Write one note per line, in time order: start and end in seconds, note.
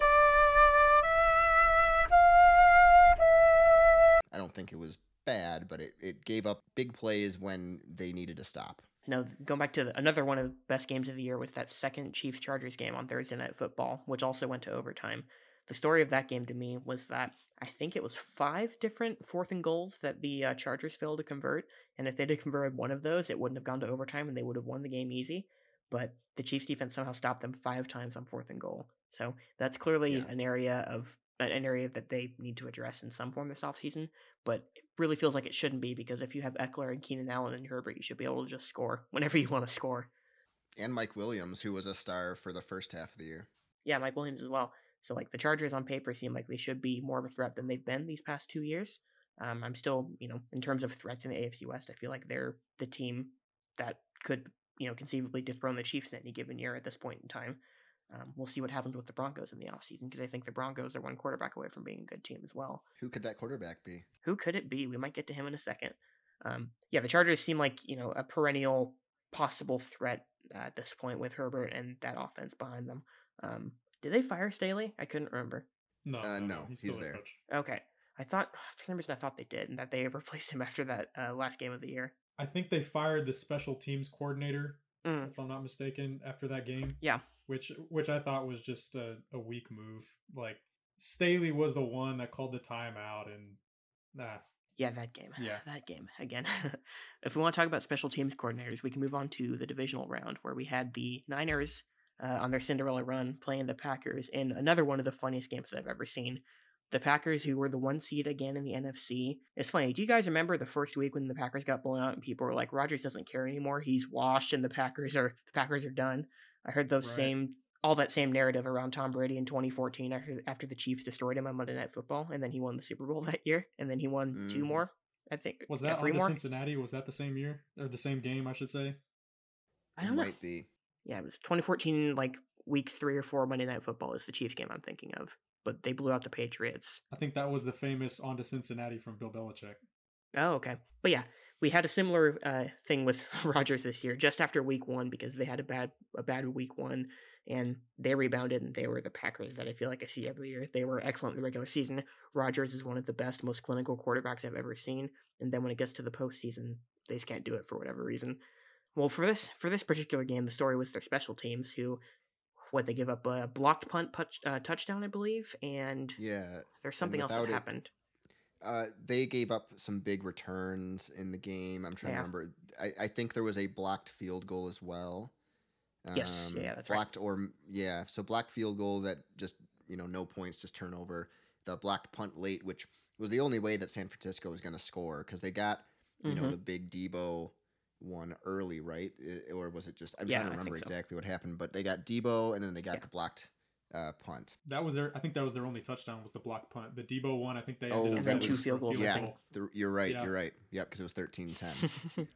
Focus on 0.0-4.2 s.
0.00 1.02 D5
1.02 2.07 E5
2.10 3.15 F5
3.18 4.21 E5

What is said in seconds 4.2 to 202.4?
I don't think it was bad, but it, it gave up big plays when they needed to stop. No, going back to the, another one of the best games of the year was that second Chiefs Chargers game on Thursday Night Football, which also went to overtime. The story of that game to me was that I think it was five different fourth and goals that the uh, Chargers failed to convert, and if they'd have converted one of those, it wouldn't have gone to overtime, and they would have won the game easy. But the Chiefs defense somehow stopped them five times on fourth and goal. So that's clearly Yeah. an area of an area that they need to address in some form this offseason. But it really feels like it shouldn't be because if you have Ekeler and Keenan Allen and Herbert, you should be able to just score whenever you want to score. And Mike Williams, who was a star for the first half of the year. Yeah, Mike Williams as well. So like the Chargers on paper seem like they should be more of a threat than they've been these past two years. Um, I'm still, you know, in terms of threats in the AFC West, I feel like they're the team that could, you know, conceivably dethrone the Chiefs in any given year at this point in time. Um, we'll see what happens with the Broncos in the offseason because I think the Broncos are one quarterback away from being a good team as well. Who could that quarterback be? Who could it be? We might get to him in a second. Um, yeah, the Chargers seem like you know a perennial possible threat uh, at this point with Herbert and that offense behind them. Um, did they fire Staley? I couldn't remember. No, Uh, no, he's, he's still there. there. Okay, I thought for some reason I thought they did, and that they replaced him after that uh, last game of the year. I think they fired the special teams coordinator, Mm. if I'm not mistaken, after that game. Yeah. Which which I thought was just a, a weak move. Like Staley was the one that called the timeout and nah. Yeah, that game. Yeah. that game again. if we want to talk about special teams coordinators, we can move on to the divisional round where we had the Niners uh, on their Cinderella run playing the Packers in another one of the funniest games I've ever seen. The Packers, who were the one seed again in the NFC. It's funny. Do you guys remember the first week when the Packers got blown out and people were like, "Rodgers doesn't care anymore. He's washed, and the Packers are the Packers are done." I heard those Right. same all that same narrative around Tom Brady in 2014 after after the Chiefs destroyed him on Monday Night Football, and then he won the Super Bowl that year, and then he won two Mhm. more. I think Was that three on more? Cincinnati? Was that the same year? Or the same game, I should say? I don't know. Might be. Yeah, it was 2014, like week three or four Monday Night Football is the Chiefs game I'm thinking of, but they blew out the Patriots. I think that was the famous on to Cincinnati from Bill Belichick. Oh, okay. But yeah, we had a similar uh, thing with Rodgers this year, just after week one, because they had a bad a bad week one, and they rebounded, and they were the Packers that I feel like I see every year. They were excellent in the regular season. Rodgers is one of the best, most clinical quarterbacks I've ever seen, and then when it gets to the postseason, they just can't do it for whatever reason. Well, for this for this particular game, the story was their special teams, who what they give up a blocked punt touch, uh, touchdown, I believe, and Yeah. there's something else that it- happened. Uh, they gave up some big returns in the game. I'm trying Yeah. to remember. I, I think there was a blocked field goal as well. Yes, yeah, that's right. blocked or yeah. So blocked field goal that just you know no points, just turnover. The blocked punt late, which was the only way that San Francisco was going to score because they got you know Mhm. the big Deebo one early, right? I- or was it just? I'm Yeah, trying to remember think so. exactly what happened, but they got Deebo and then they got Yeah. the blocked uh, punt. That was their. I think that was their only touchdown was the block punt. The Deebo one. I think they. Oh, ended up And then that two field for goals, I Yeah, think. the, you're right. Yeah. You're right. Yep, because it was 13-10.